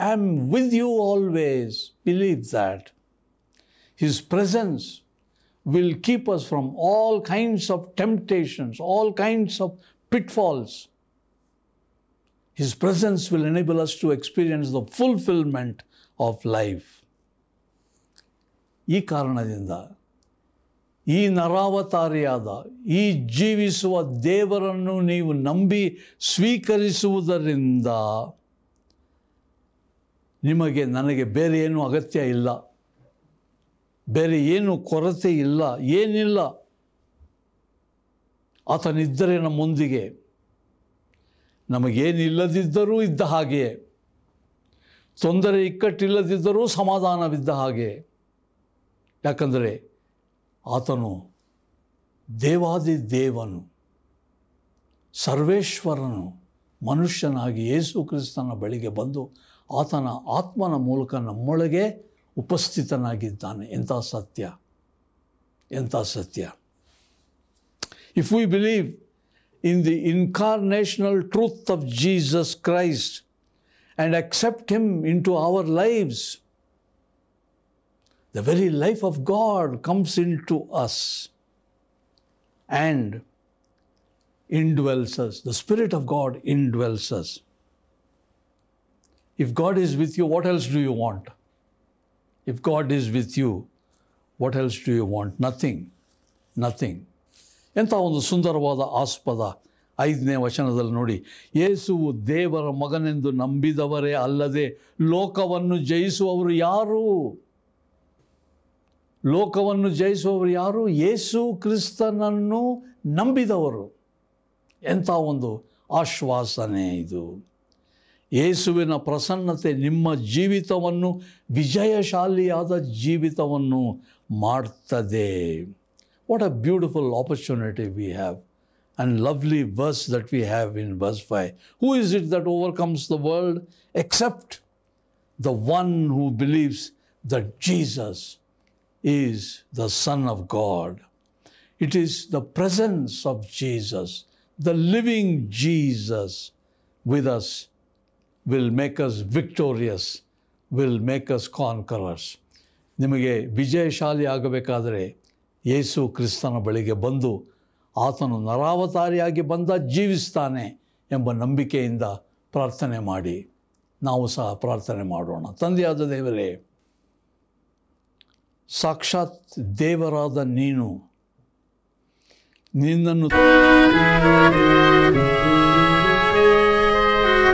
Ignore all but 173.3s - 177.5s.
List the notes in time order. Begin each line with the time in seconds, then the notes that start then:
173.30 B3 D#4 F#4 B4
173.90 E3 E4 G#4
174.20 A#4 C#5
174.50 D#3 F#4 C5 D#5
175.12 C#3 G#4 C#5 E5
175.41 D#3
175.72 E3
176.01 F#3
176.31 G#3 D#5
176.93 C5
177.24 F#4